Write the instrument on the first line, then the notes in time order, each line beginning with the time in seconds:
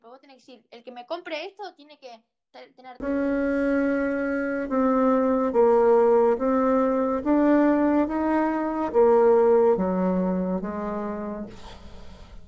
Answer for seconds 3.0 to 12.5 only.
bassoon
3.00 C#4
4.69 C4
5.52 A#3
6.38 C4
7.24 D4
8.07 D#4
8.92 A#3
9.76 F#3
10.61 G#3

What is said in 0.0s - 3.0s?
porque vos tenés que decir, el que me compre esto tiene que tener